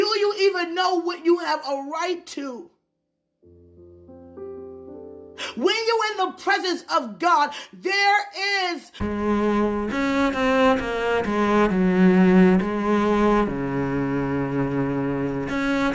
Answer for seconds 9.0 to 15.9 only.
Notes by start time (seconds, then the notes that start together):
9.00 G#3
9.91 C#4
10.34 C4
10.79 A#3
11.25 G#3
11.70 F#3
12.61 G#3
13.47 C#3
15.49 C#4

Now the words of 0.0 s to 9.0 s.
you even know what you have a right to? When you're in the presence of God, there is